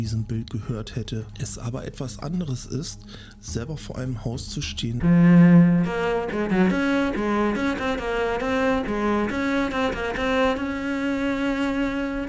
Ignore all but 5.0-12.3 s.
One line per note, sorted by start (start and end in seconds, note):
5.02 5.85 F3
5.85 6.27 A#3
6.31 6.50 G#3
6.50 6.70 F#3
6.70 7.13 C#4
7.15 7.55 G#3
7.55 7.77 C#4
7.78 7.98 C4
7.98 8.40 A#3
8.40 8.83 C4
8.86 9.29 G#3
9.30 9.71 C#4
9.71 9.93 C4
9.93 10.14 A#3
10.16 10.56 C4
10.56 12.28 C#4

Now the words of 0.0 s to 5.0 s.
diesem Bild gehört hätte. Es aber etwas anderes ist, selber vor einem Haus zu stehen,